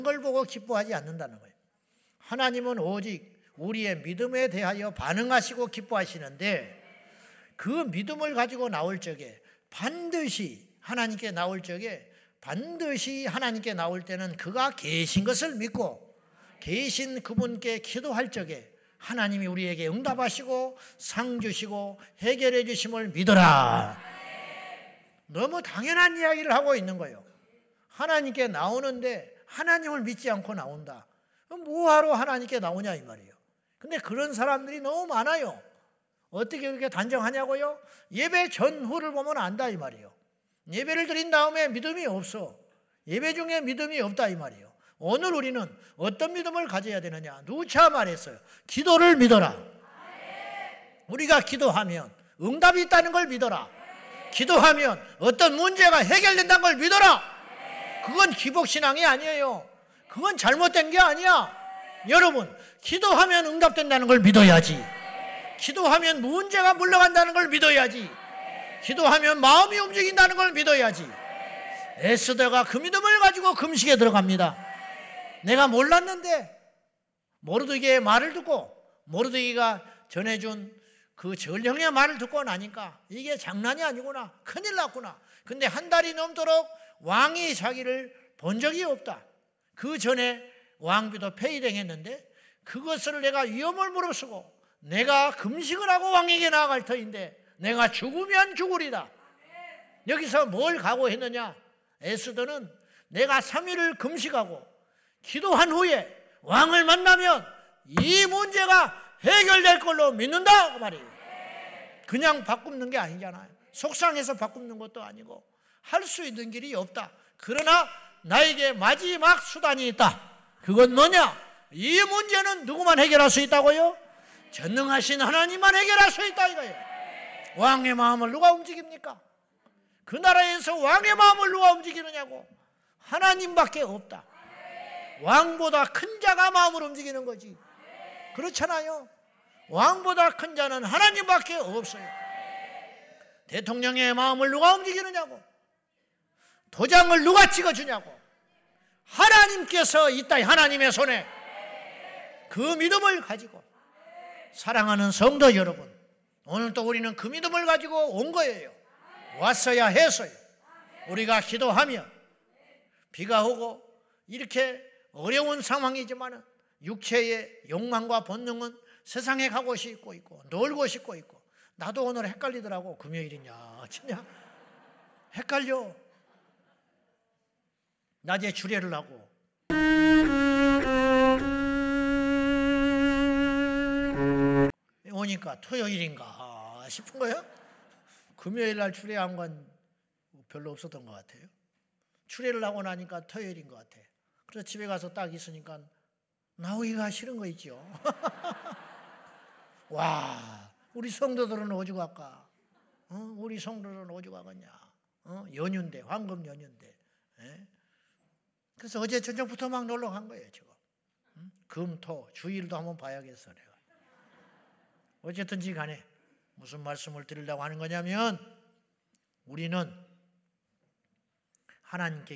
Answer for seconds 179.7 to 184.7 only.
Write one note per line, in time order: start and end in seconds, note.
179.70 180.26 D#4
180.26 180.82 C#4
180.83 181.38 C4
181.39 184.14 C#4
184.14 184.70 C#3